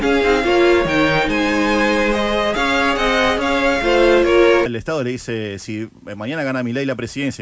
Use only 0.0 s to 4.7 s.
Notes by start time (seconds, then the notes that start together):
0.00 C#4 G#4 F5
0.23 C4 D#4
0.43 A#3 F4 C#5
0.85 D#3 D#4 G5
1.27 G#3 C5 G#5
2.11 G#4 D#5
2.54 C#4 C#5 F5
2.95 C4 D#5 F#5
3.37 C#4 C#5 F5
3.81 A3 F4 C5
4.22 A#3 A#4 C#5